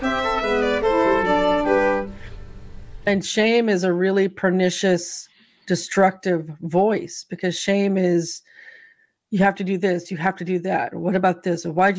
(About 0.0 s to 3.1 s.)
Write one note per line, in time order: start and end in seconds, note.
0.00 0.41 C4
0.00 0.42 C4
0.00 0.21 G4
0.00 0.61 E5
0.23 0.42 A4
0.42 0.80 G#3
0.42 0.85 B3
0.42 0.82 B4
0.61 0.82 D5
0.80 1.01 A3
0.80 1.64 A4
0.80 1.24 C5
0.87 1.24 E4
1.04 1.22 G3
1.22 1.63 F#3
1.22 2.06 D4
1.22 1.65 D5
1.64 2.06 G3
1.64 2.05 G4
1.64 2.06 B4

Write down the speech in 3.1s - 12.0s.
And shame is a really pernicious, destructive voice because shame is you have to do this, you have to do that. What about this? Why'd